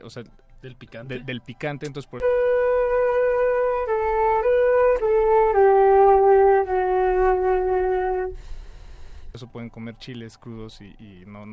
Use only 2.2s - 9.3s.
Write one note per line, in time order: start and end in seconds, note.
2.20 3.87 B4
3.87 4.42 A4
4.42 4.97 B4
5.00 5.53 A4
5.53 6.64 G4
6.64 8.31 F#4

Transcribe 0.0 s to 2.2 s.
o sea, del picante. del picante, entonces por